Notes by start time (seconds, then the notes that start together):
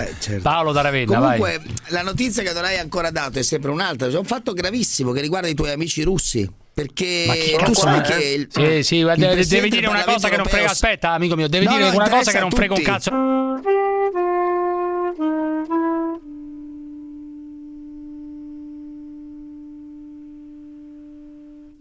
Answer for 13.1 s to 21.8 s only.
13.10 C4
13.64 G4
14.10 F4
15.15 D#4
15.66 E4
16.16 D4